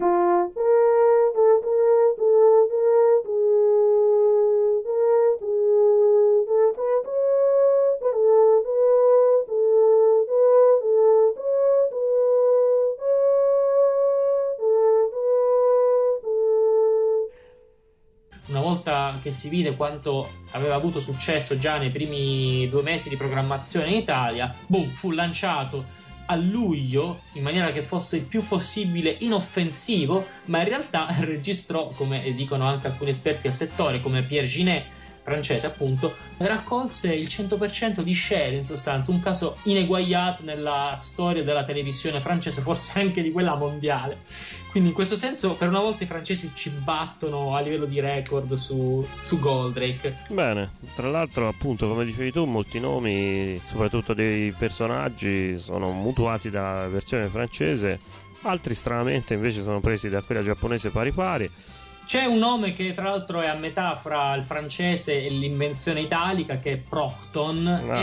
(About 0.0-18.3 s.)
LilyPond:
\new Staff \with { instrumentName = "horn" } { \time 4/4 \tempo 4 = 111 f'4 ais'4. a'8 ais'4 | a'4 ais'4 gis'2~ | gis'4 ais'4 gis'2 | a'8 b'8 cis''4.~ cis''16 b'16 a'4 |
b'4. a'4. b'4 | a'4 cis''4 b'2 | cis''2. a'4 | b'2 a'2 | }